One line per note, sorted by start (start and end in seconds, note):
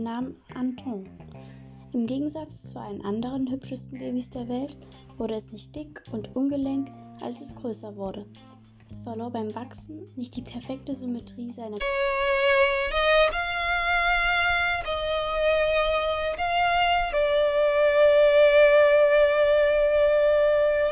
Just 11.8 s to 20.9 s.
11.80 12.91 C#5
12.91 13.29 D#5
13.32 14.83 F5
14.84 16.36 D#5
16.37 17.12 F5
17.12 20.91 D5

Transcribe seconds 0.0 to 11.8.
Namen Anton. Im Gegensatz zu allen anderen hübschesten Babys der Welt wurde es nicht dick und ungelenk, als es größer wurde. Es verlor beim Wachsen nicht die perfekte Symmetrie seiner